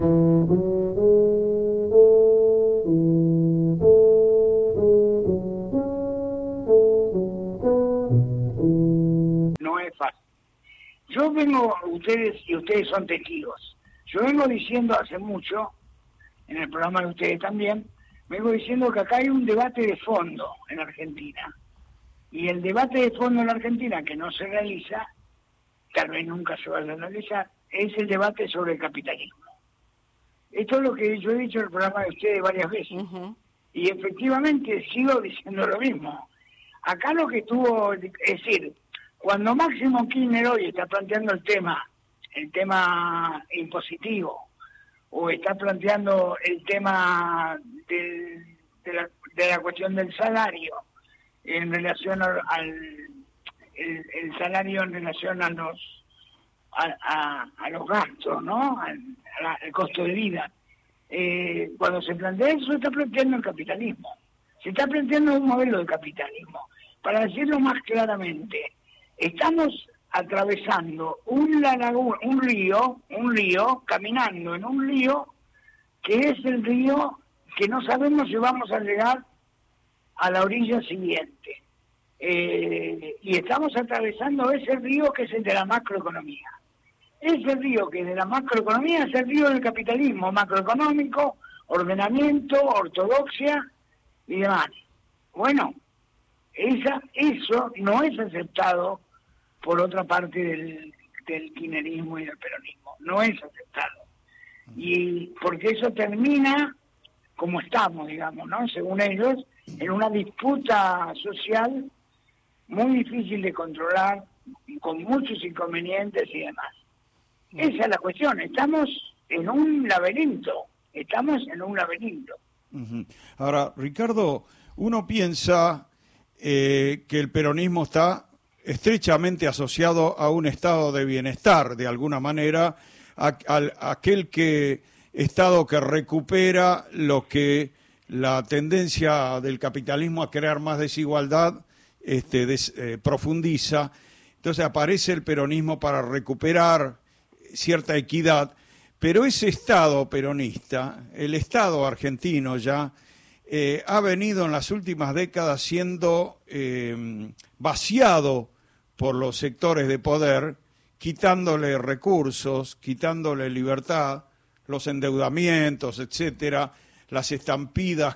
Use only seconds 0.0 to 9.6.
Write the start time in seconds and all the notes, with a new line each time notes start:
0.00 E3
0.49 F#3
0.95 G#3
1.90 A3
2.84 E3
3.81 A3
4.76 G#3
5.26 F#3
5.71 C#4
6.66 A3
7.12 F#3
7.62 B3
8.09 B2
8.59 E3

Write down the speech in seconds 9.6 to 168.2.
no es fácil. Yo vengo, ustedes y ustedes son testigos. Yo vengo diciendo hace mucho, en el programa de ustedes también, vengo diciendo que acá hay un debate de fondo en Argentina. Y el debate de fondo en Argentina que no se realiza, tal vez nunca se va a realizar, es el debate sobre el capitalismo. Esto es lo que yo he dicho en el programa de ustedes varias veces. Y efectivamente sigo diciendo lo mismo. Acá lo que tuvo, es decir, cuando Máximo Kirchner hoy está planteando el tema, el tema impositivo, o está planteando el tema de, la, cuestión del salario en relación al, el, salario en relación a los a, los gastos, ¿no? Al, costo de vida. Eh, cuando se plantea eso, está planteando el capitalismo. Se está planteando un modelo de capitalismo. Para decirlo más claramente, estamos atravesando un, laguna, un río, un río, caminando en un río, que es el río que no sabemos si vamos a llegar a la orilla siguiente. Eh, y estamos atravesando ese río que es el de la macroeconomía. Ese río que es de la macroeconomía es el río del capitalismo macroeconómico, ordenamiento, ortodoxia y demás. Bueno, esa, eso no es aceptado por otra parte del, del y del peronismo. No es aceptado. Y porque eso termina como estamos, digamos, ¿no? Según ellos, en una disputa social muy difícil de controlar, con muchos inconvenientes y demás. Esa es la cuestión, estamos en un laberinto, estamos en un laberinto. Ahora, Ricardo, uno piensa eh, que el peronismo está estrechamente asociado a un estado de bienestar, de alguna manera, a, aquel que estado que recupera lo que la tendencia del capitalismo a crear más desigualdad este, eh, profundiza. Entonces aparece el peronismo para recuperar cierta equidad, pero ese Estado peronista, el Estado argentino ya, eh, ha venido en las últimas décadas siendo eh, vaciado por los sectores de poder, quitándole recursos, quitándole libertad, los endeudamientos, etcétera, las estampidas